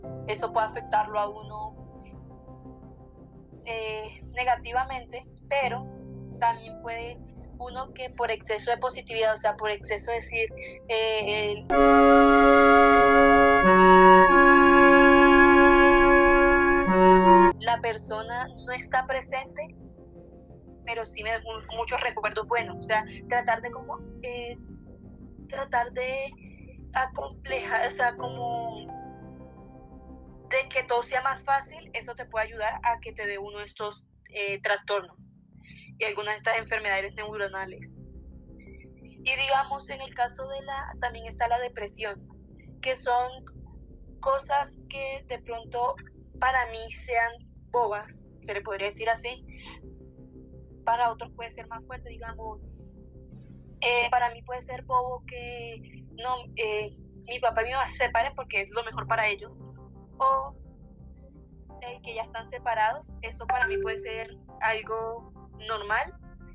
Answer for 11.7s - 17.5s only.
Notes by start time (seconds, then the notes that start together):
11.70 C#4 G#4 C#5 F5
12.99 C#3
13.62 F#3 F#4 A#5
14.27 C#4 F4 G#5
16.86 F#3 F#4 A#5
17.22 F4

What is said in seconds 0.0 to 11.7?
eso puede afectarlo a uno eh, negativamente, pero también puede uno que por exceso de positividad, o sea, por exceso de decir, eh,